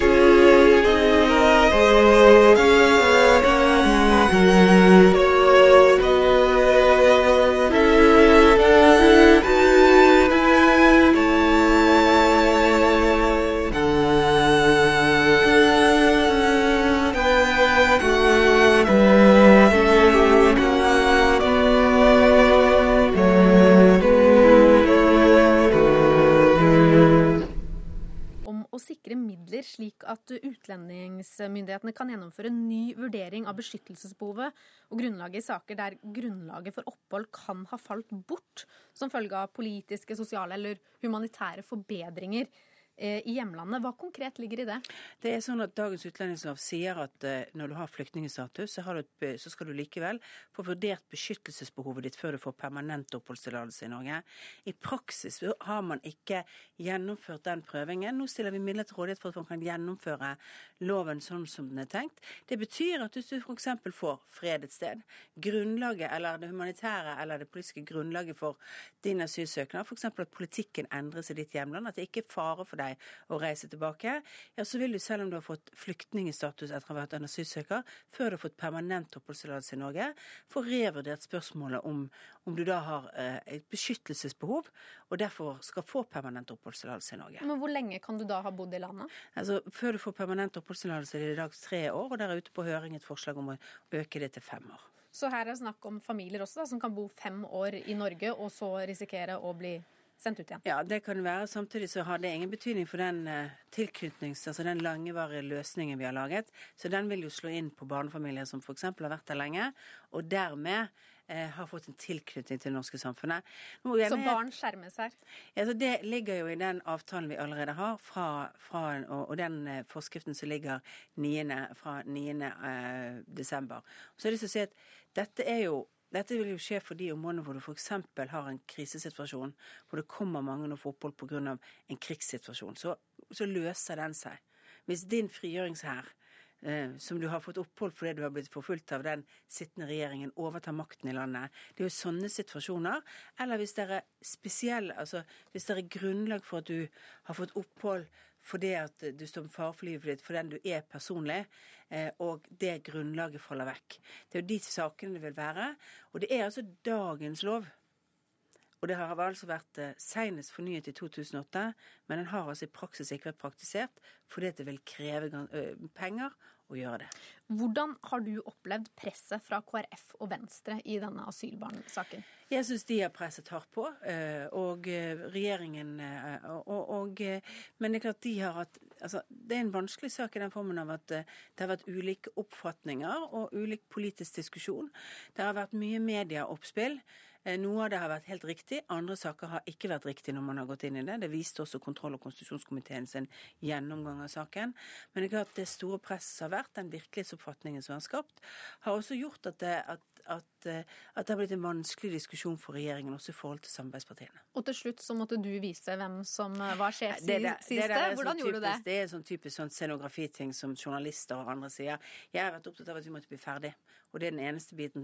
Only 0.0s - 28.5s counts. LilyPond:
<<
  \new Staff \with { instrumentName = "violin" } { \time 4/4 \tempo 4 = 70 cis''4 dis''2 f''4 | fis''2 cis''4 dis''4~ | dis''4 e''4 fis''4 a''4 | gis''4 a''2. |
fis''1 | g''4 fis''4 e''2 | fis''4 d''2 cis''4 | b'4 cis''4 b'2 | }
  \new Staff \with { instrumentName = "violin" } { \time 4/4 gis'4. ais'8 c''4 cis''4~ | cis''8. b'16 ais'4 cis''4 b'4~ | b'4 a'2 b'4~ | b'4 cis''2. |
a'1 | b'4 fis'4 b'4 a'8 g'8 | fis'1~ | fis'8 e'4. fis'4 e'4 | }
  \new Staff \with { instrumentName = "viola" } { \time 4/4 f'4 dis'4 gis'2 | cis'4 fis'2.~ | fis'4 e'4 d'8 e'8 fis'4 | e'1 |
d'1~ | d'2. cis'4~ | cis'4 b2 a4 | b4 a2 gis4 | }
  \new Staff \with { instrumentName = "cello" } { \time 4/4 cis'4 c'4 gis4 cis'8 b8 | ais8 gis8 fis4 ais4 b4~ | b4 cis'4 d'4 dis'4 | e'4 a2. |
d2 d'4 cis'4 | b4 a4 g4 a4 | ais4 b2 fis4 | gis4 a4 dis4 e4 | }
>>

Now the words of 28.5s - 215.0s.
om å sikre midler slik at utlendingsmyndighetene kan gjennomføre en ny vurdering av beskyttelsesbehovet og grunnlaget i saker der grunnlaget for opphold kan ha falt bort som følge av politiske, sosiale eller humanitære forbedringer i hjemlandet. Hva konkret ligger i det? Det er sånn at Dagens utlendingslov sier at eh, når du har flyktningstatus, så, så, skal du likevel få vurdert beskyttelsesbehovet ditt før du får permanent oppholdstillatelse i Norge. I praksis har man ikke gjennomført den prøvingen. Nå stiller vi midler til rådighet for at man kan gjennomføre loven sånn som den er tenkt. Det betyr at hvis du f.eks. får fred et sted, grunnlaget eller det humanitære eller det politiske grunnlaget for din asylsøknad, f.eks. at politikken endres i ditt hjemland, at det ikke er fare for det deg å reise tilbake, ja, så vil du, selv om du har fått flyktningstatus etter å ha vært en asylsøker, før du har fått permanent oppholdstillatelse i Norge, få revurdert spørsmålet om, om du da har eh, et beskyttelsesbehov, og derfor skal få permanent oppholdstillatelse i Norge. Men hvor lenge kan du da ha bodd i landet? Altså, Før du får permanent oppholdstillatelse, er det i dag tre år, og der er ute på høring et forslag om å øke det til fem år. Så her er det snakk om familier også, da, som kan bo fem år i Norge, og så risikere å bli sendt ut igjen? Ja, det kan være. Samtidig så har det ingen betydning for den uh, tilknytnings... Altså den langevarige løsningen vi har laget. Så den vil jo slå inn på barnefamilier som f.eks. har vært der lenge, og dermed uh, har fått en tilknytning til det norske samfunnet. Nå, så barn skjermes her? Ja, Det ligger jo i den avtalen vi allerede har, fra, fra, og, den uh, forskriften som ligger 9. fra 9. desember. Så det å si at dette er jo dette vil jo skje for de områdene hvor du f.eks. har en krisesituasjon, hvor det kommer mange og får opphold pga. en krigssituasjon. Så, så, løser den seg. Hvis din frigjøringshær, som du har fått opphold fordi du har blitt forfulgt av den sittende regjeringen, overtar makten i landet Det er jo sånne situasjoner. Eller hvis det er spesiell, altså hvis det er grunnlag for at du har fått opphold fordi at du står med fare for livet ditt for den du er personlig, eh, og det grunnlaget faller vekk. Det er jo de sakene det vil være. Og det er altså dagens lov. Og det har altså vært eh, senest fornyet i 2008, men den har altså i praksis ikke vært praktisert fordi det vil kreve penger å gjøre det. Hvordan har du opplevd presset fra KrF og Venstre i denne asylbarnsaken? Jeg syns de har presset hardt på, og regjeringen og, og, Men det er klart de har hatt altså, Det er en vanskelig sak i den formen av at det har vært ulike oppfatninger og ulik politisk diskusjon. Det har vært mye medieoppspill. Noe av det har vært helt riktig, andre saker har ikke vært riktig når man har gått inn i det. Det viste også kontroll- og konstitusjonskomiteen sin gjennomgang av saken. Men det er klart det store presset har vært, den virkelighetsoppfatningen som er skapt, har også gjort at det, at, at, eh, at det har blitt en vanskelig diskusjon for regjeringen også i forhold til samarbeidspartiene. Og til slutt så måtte du vise hvem som eh, var sjef sist. Hvordan sånn gjorde du det? Det er en sånn typisk sånn scenografiting som journalister og andre sier. Jeg har vært opptatt av at vi måtte bli ferdig, og det er den eneste biten.